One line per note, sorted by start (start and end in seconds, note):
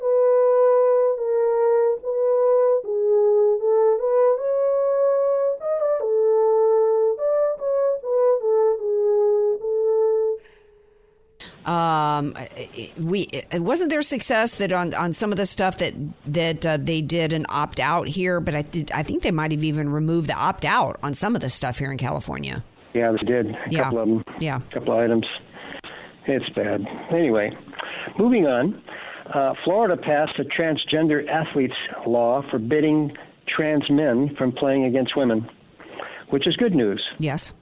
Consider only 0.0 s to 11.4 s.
0.00 1.17 B4
1.17 1.97 A#4
2.03 2.83 B4
2.84 3.59 G#4
3.59 3.99 A4
3.99 4.37 B4
4.37 5.57 C#5
5.60 5.80 D#5
5.80 6.00 D5
6.00 7.18 A4
7.18 7.58 D5
7.58 7.98 C#5
8.02 8.40 B4
8.40 8.78 A4
8.78 9.58 G#4
9.60 10.40 A4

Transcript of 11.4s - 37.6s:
um, we it wasn't their success that on, on some of the stuff that that uh, they did an opt out here, but I did, I think they might have even removed the opt out on some of the stuff here in California. Yeah, they did. A Yeah. couple of them. Yeah. A couple of items. It's bad. Anyway, moving on. Uh, Florida passed a transgender athletes law forbidding trans men from playing against women, which is good news. Yes.